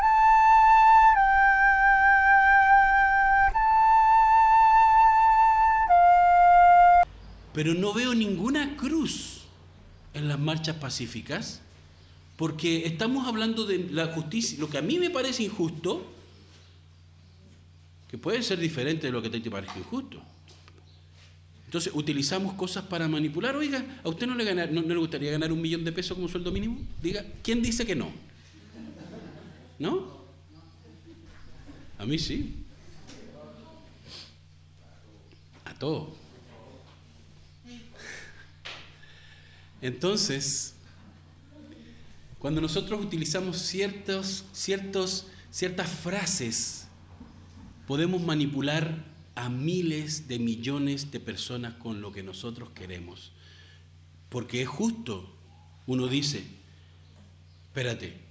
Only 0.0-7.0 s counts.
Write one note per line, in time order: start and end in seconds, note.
0.00 1.14 A5
1.14 3.50 G5
3.53 5.88 A5
5.88 7.03 F5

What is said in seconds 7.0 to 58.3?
Pero no veo ninguna cruz en las marchas pacíficas, porque estamos hablando de la justicia. Lo que a mí me parece injusto, que puede ser diferente de lo que te parece injusto. Entonces, utilizamos cosas para manipular. Oiga, ¿a usted no le, le gustaría ganar un millón de pesos como sueldo mínimo? Diga, ¿quién dice que no? ¿No? A mí sí. A todo. Entonces, cuando nosotros utilizamos ciertos, ciertos, ciertas frases podemos manipular a miles de millones de personas con lo que nosotros queremos. Porque es justo. Uno dice, espérate,